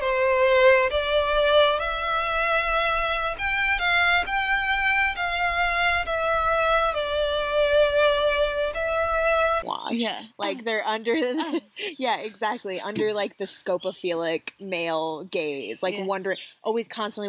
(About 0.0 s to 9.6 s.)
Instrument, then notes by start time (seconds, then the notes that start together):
violin
0.00 C5
0.90 D5
1.79 E5
3.38 G5
3.79 F5
4.26 G5
5.16 F5
6.05 E5
6.94 D5
8.74 E5